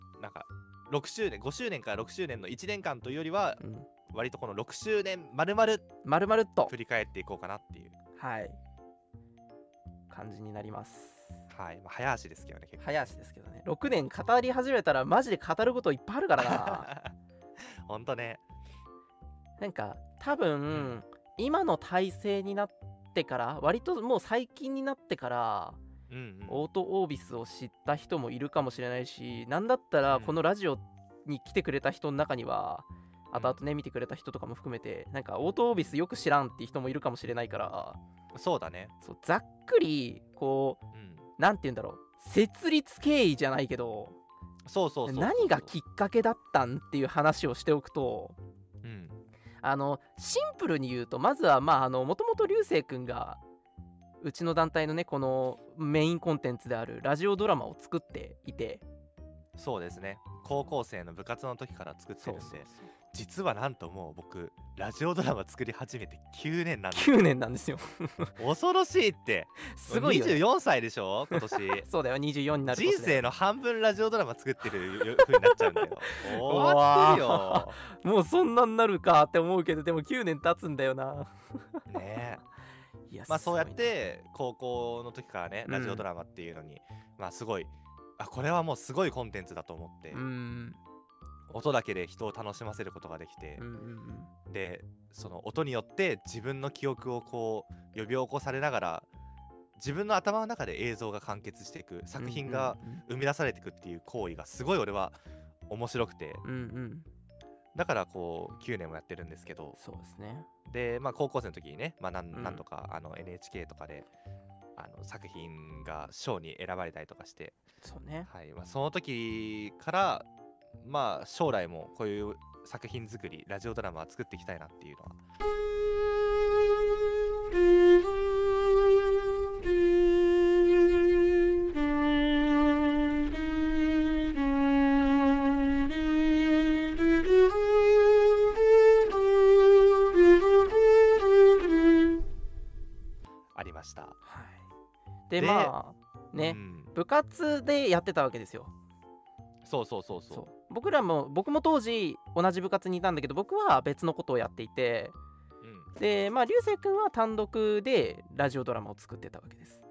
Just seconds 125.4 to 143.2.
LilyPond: \new Staff \with { instrumentName = "viola" } { \time 4/4 \tempo 4 = 114 gis'1 | f'4 g'2. | f'1 | d'2. dis'4~ |
dis'4 cis'2. | dis'2 e'8 fis'8 gis'4~ | gis'4 a'4 g'2 | f'8 g'8 a'4 g'8. f'16 e'4 | }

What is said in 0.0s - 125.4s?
なんか 6周年5周年から6周年の1年間というよりはうん、割とこの6周年まるまるまるまるっと。振り返っていこうかなっていう。はい感じになります。はい、まあ、早足ですけどね結構。早足ですけどね。6年語り始めたらマジで語ることいっぱいあるからな。ほんとね。なんか多分今の体制になってから割ともう最近になってからうんうん。オートオービスを知った人もいるかもしれないしなんだったらうん。このラジオに来てくれた人の中には後々ね見てくれた人とかも含めてなんかオートオービスよく知らんっていう人もいるかもしれないからそうだね。そうざっくりこううん。なんて言うんだろう。設立経緯じゃないけどそうそう何がきっかけだったんっていう話をしておくとうん。あのシンプルに言うとまずはまああのもともと流星くんがうちの団体のねこのメインコンテンツであるラジオドラマを作っていてそうですね。高校生の部活の時から作ってるんで 実はなんともう僕ラジオドラマ作り始めて9年なんです9年なんですよ。恐ろしいって。すごいよね、24歳でしょ？今年。そうだよ。24になる人生の半分ラジオドラマ作ってる風になっちゃうんだよ。終わってるよ。もうそんなんなるかって思うけどでも9年経つんだよな。ねえ。まあそうやって高校の時からねうんラジオドラマっていうのに、まあすごいあこれはもうすごいコンテンツだと思って、なうん音だけで人を楽しませることができて。うん、うんうん。でその音によって自分の記憶をこう呼び起こされながら自分の頭の中で映像が完結していく作品がうん生み出されていくっていう行為がすごい俺は面白くて。うんうん。うん だからこう9年もやってるんですけど。そうですね。で、まあ、高校生の時にね、まあ、なんとかあの NHK とかで あの作品が賞に選ばれたりとかして、そうね。はい。まあ、その時からまあ将来もこういう作品作りラジオドラマは作っていきたいなっていうのは